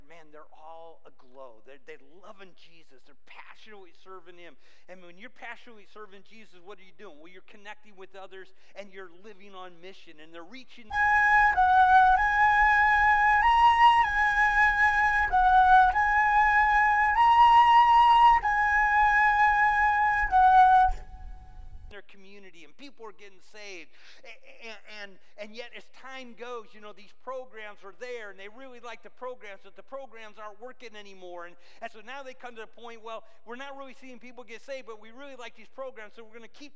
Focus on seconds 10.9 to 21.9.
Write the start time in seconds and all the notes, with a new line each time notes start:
10.90 G#5
11.54 F#5
12.16 G#5
13.41 A#5
14.03 G#5
15.30 F#5
15.93 G#5
17.14 A#5
18.42 G#5
20.28 F#5